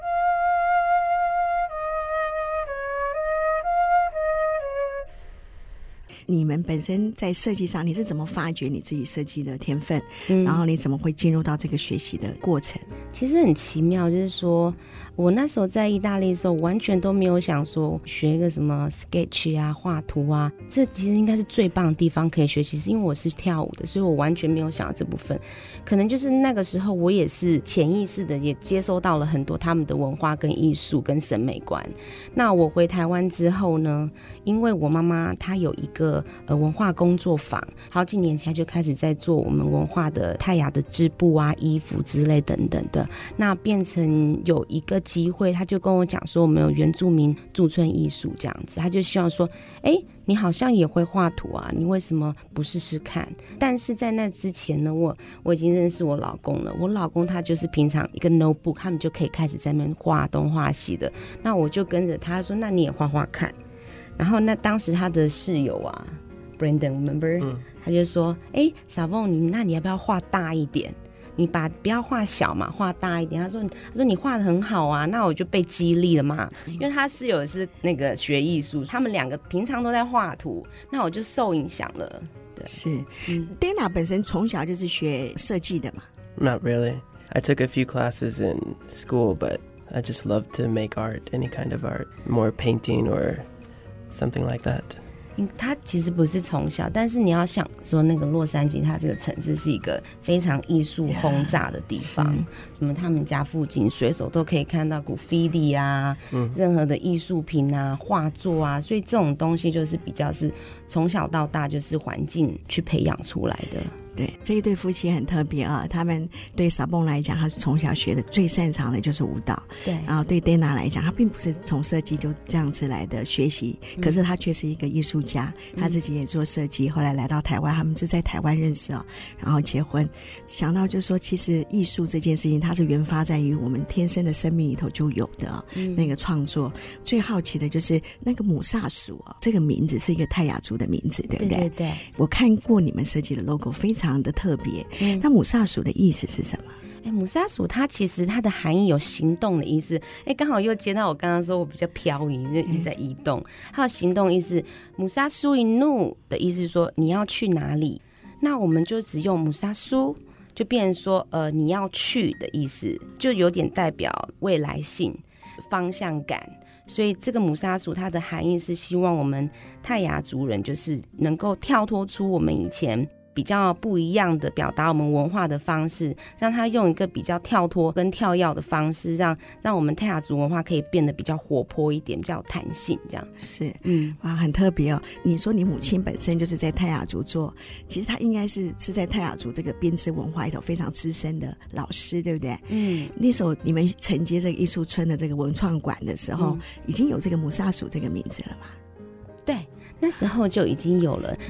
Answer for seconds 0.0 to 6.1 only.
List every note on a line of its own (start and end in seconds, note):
0.00 1.69 F5
1.69 2.65 D#5
2.66 3.13 C#5
3.13 3.62 D#5
3.62 4.11 F5
4.12 4.59 D#5
4.59 5.08 C#5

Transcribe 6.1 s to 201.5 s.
你们本身在设计上，你是怎么发掘你自己设计的天分？嗯，然后你怎么会进入到这个学习的过程？其实很奇妙，就是说 我那时候在意大利的时候，完全都没有想说学一个什么 sketch 啊，画图啊。这其实应该是最棒的地方可以学习，是因为我是跳舞的，所以我完全没有想到这部分。可能就是那个时候，我也是潜意识的也接收到了很多他们的文化跟艺术跟审美观。那我回台湾之后呢，因为我妈妈她有一个呃文化工作坊，好几年前就开始在做我们文化的泰雅的织布啊、衣服之类等等的。那变成有一个机会，他就跟我讲说，我们有原住民驻村艺术这样子，他就希望说，哎。你好像也会画图啊，你为什么不试试看？但是在那之前呢，我我已经认识我老公了。我老公他就是平常一个 notebook，他们就可以开始在那边画东画西的。那我就跟着他说：“那你也画画看。”然后那当时他的室友啊，Brandon，remember？嗯，他就说：“哎，小凤，你那你要不要画大一点？”你把不要画小嘛，画大一点。他说：“他说你画的很好啊，那我就被激励了嘛。因为他室友是那个学艺术，他们两个平常都在画图，那我就受影响了。对，是。嗯，Dana 本身从小就是学设计的嘛？Not really. I took a few classes in school, but I just love to make art, any kind of art, more painting or something like that. 他其实不是从小，但是你要想说，那个洛杉矶，它这个城市是一个非常艺术轰炸的地方。什么？他们家附近随手都可以看到古菲利啊，嗯，任何的艺术品啊、画作啊，所以这种东西就是比较是从小到大就是环境去培养出来的。对，这一对夫妻很特别啊，他们对撒蹦来讲，他是从小学的最擅长的就是舞蹈。对，然后对 Dana 来讲，他并不是从设计就这样子来的学习，嗯、可是他却是一个艺术家，他自己也做设计。嗯、后来来到台湾，他们是在台湾认识啊，然后结婚。想到就是说，其实艺术这件事情，它是源发在于我们天生的生命里头就有的那个创作。嗯、最好奇的就是那个母萨鼠啊，这个名字是一个泰雅族的名字，对不对？对对对。我看过你们设计的 logo，非常。的特别，那母萨鼠的意思是什么？哎、欸，母萨鼠它其实它的含义有行动的意思。哎、欸，刚好又接到我刚刚说我比较飘移，那一直在移动。还有行动意思，母萨属以怒的意思是说你要去哪里？那我们就只用母萨属，就变成说呃你要去的意思，就有点代表未来性、方向感。所以这个母沙鼠它的含义是希望我们泰雅族人就是能够跳脱出我们以前。比较不一样的表达我们文化的方式，让他用一个比较跳脱跟跳跃的方式，让让我们泰雅族文化可以变得比较活泼一点，比较有弹性，这样是嗯哇，很特别哦。你说你母亲本身就是在泰雅族做，其实她应该是是在泰雅族这个编织文化里头非常资深的老师，对不对？嗯，那时候你们承接这个艺术村的这个文创馆的时候，嗯、已经有这个母萨鼠这个名字了吗？对。那时候就已经有了。